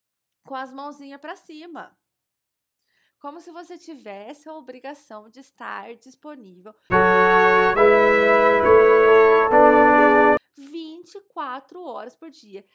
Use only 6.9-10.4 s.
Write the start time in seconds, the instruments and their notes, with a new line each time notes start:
6.90 tuba F#3, trombone F#4, horn A4, trumpet C#5
7.74 tuba G#3, trombone E4, horn B4, trumpet E5
8.63 tuba A3, trumpet C#5
9.06 horn A4
9.50 tuba B3, trombone D4, trumpet D5
9.94 horn G#4